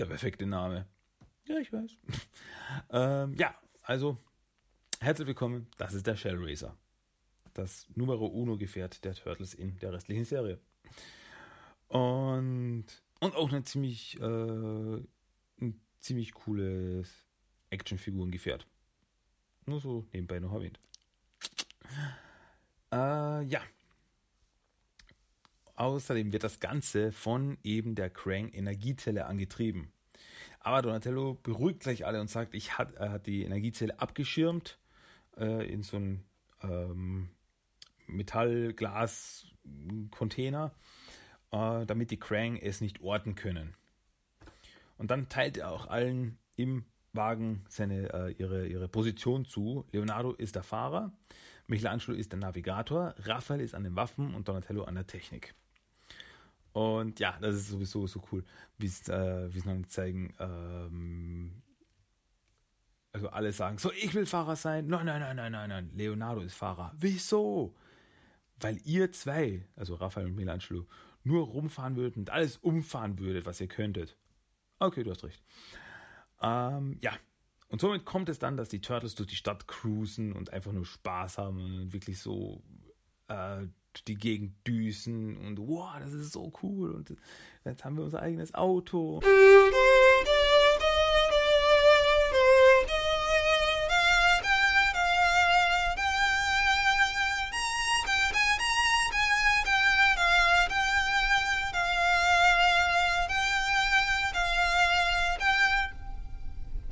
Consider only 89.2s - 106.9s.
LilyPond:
\new Staff \with { instrumentName = "violin" } { \time 4/4 \tempo 4 = 115 g'4 c''4 d''4 dis''4 | d''2 c''4 dis''4~ | dis''4 f''4 g''4 f''4~ | f''4 g''2. |
ais''4 g''8 gis''8 ais''4 gis''4 | g''4 f''4 g''2 | f''2. g''4~ | g''4 f''2 g''4 | }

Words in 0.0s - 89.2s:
der perfekte Name. Ja, ich weiß. ähm, ja, also herzlich willkommen. Das ist der Shell Racer. Das Numero Uno Gefährt der Turtles in der restlichen Serie. Und, und auch eine ziemlich, äh, ein ziemlich cooles Actionfigurengefährt. Nur so nebenbei noch erwähnt. Äh, ja. Außerdem wird das Ganze von eben der Krang Energiezelle angetrieben. Aber Donatello beruhigt gleich alle und sagt, ich hat, er hat die Energiezelle abgeschirmt äh, in so einen ähm, Metall-Glas-Container, äh, damit die Krang es nicht orten können. Und dann teilt er auch allen im Wagen seine, äh, ihre, ihre Position zu. Leonardo ist der Fahrer, Michelangelo ist der Navigator, Raphael ist an den Waffen und Donatello an der Technik. Und ja, das ist sowieso so cool, wie es äh, noch zeigen. Ähm, also alle sagen, so, ich will Fahrer sein. Nein, nein, nein, nein, nein, nein. Leonardo ist Fahrer. Wieso? Weil ihr zwei, also Raphael und Michelangelo, nur rumfahren würdet und alles umfahren würdet, was ihr könntet. Okay, du hast recht. Ähm, ja, und somit kommt es dann, dass die Turtles durch die Stadt cruisen und einfach nur Spaß haben und wirklich so äh, die Gegend düsen und wow, das ist so cool und jetzt haben wir unser eigenes Auto